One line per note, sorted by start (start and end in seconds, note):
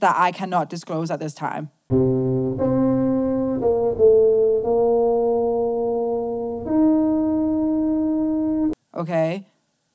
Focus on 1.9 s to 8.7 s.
1.90 2.57 C3
2.58 3.60 C4
3.61 3.95 A#3
3.97 4.63 A3
4.63 6.65 A#3
6.65 8.70 D#4